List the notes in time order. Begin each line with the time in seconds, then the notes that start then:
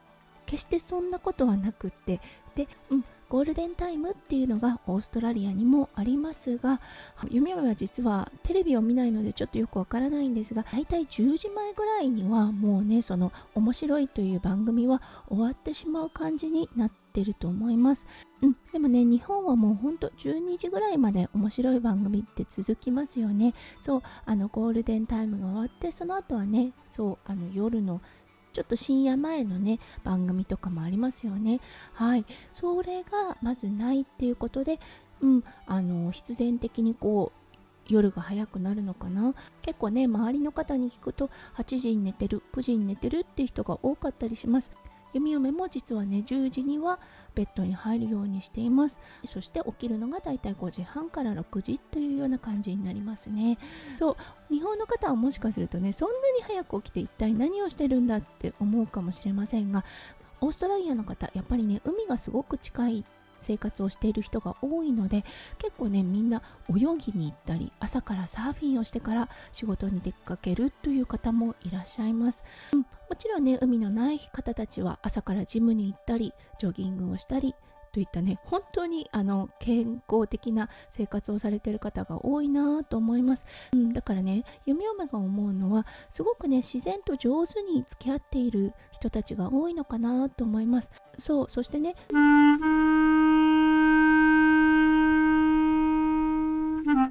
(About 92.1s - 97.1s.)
92.10 D4
92.58 D#4
96.84 D4
96.94 C4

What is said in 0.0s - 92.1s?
決してそんなことはなくって。で、うん、ゴールデンタイムっていうのがオーストラリアにもありますが 夢は実はテレビを見ないのでちょっとよくわからないんですが大体10時前ぐらいにはもうねその面白いという番組は終わってしまう感じになってると思います、うん、でもね日本はもうほんと12時ぐらいまで面白い番組って続きますよね。そうあのゴールデンタイムが終わってその後はねそうあの夜のちょっと深夜前のね、番組とかもありますよね。はい。それがまずないっていうことで、うん、あの、必然的にこう、夜が早くなるのかな結構ね周りの方に聞くと8時に寝てる9時に寝てるって人が多かったりします 弓嫁も実はね10時には ベッドに入るようにしています。そして起きるのがだいたい5時半から6時というような感じになりますね。そう日本の方はもしかするとねそんなに早く起きて一体何をしてるんだって思うかもしれませんがオーストラリアの方やっぱりね海がすごく近い生活をしている人が多いので結構ねみんな泳ぎに行ったり朝からサーフィンをしてから仕事に出かけるという方もいらっしゃいます、うん、もちろんね海のない方たちは朝からジムに行ったりジョギングをしたりといったね本当にあの健康的な生活をされている方が多いなと思います、うん、だからね弓嫁が思うのはすごくね自然と上手に付き合っている人たちが多いのかなと思います。そうそしてね